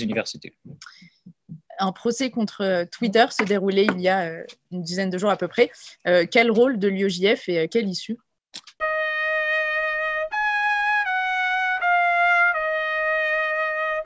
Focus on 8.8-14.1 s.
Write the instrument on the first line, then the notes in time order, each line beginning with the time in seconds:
trumpet
8.80 D#5
10.31 G#5
11.05 F#5
11.80 F5
12.53 D#5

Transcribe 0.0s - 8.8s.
universités. Un procès contre euh, Twitter se déroulait il y a une dizaine de jours à peu près. quel rôle de l'IOJF et quelle issue?